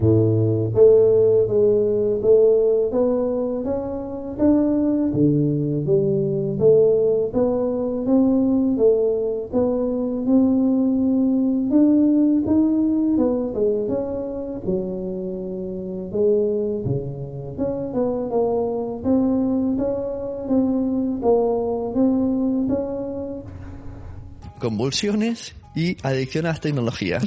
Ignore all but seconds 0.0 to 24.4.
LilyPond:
\new Staff \with { instrumentName = "tuba" } { \time 4/4 \tempo 4 = 82 a,4 a4 gis4 a4 | b4 cis'4 d'4 d4 | g4 a4 b4 c'4 | a4 b4 c'2 |
d'4 dis'4 b8 gis8 cis'4 | fis2 gis4 cis4 | cis'8 b8 ais4 c'4 cis'4 | c'4 ais4 c'4 cis'4 | }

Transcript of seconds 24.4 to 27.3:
Convulsiones y adicción a las tecnologías.